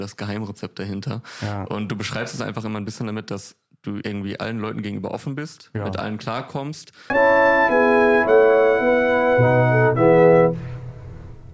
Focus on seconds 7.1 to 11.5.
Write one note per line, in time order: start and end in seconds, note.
7.10 7.67 C#4
7.10 9.40 E4
7.10 7.68 C#5
7.10 7.69 A5
7.69 8.25 B3
7.69 8.23 G#4
7.69 8.26 G#5
8.23 8.79 A3
8.23 8.80 C#5
8.23 9.95 F#5
8.79 9.36 B3
8.79 9.68 B4
9.37 9.94 B2
9.37 9.95 D#4
9.70 9.97 A4
9.95 10.52 E3
9.95 10.52 B3
9.95 10.54 G#4
9.95 10.52 E5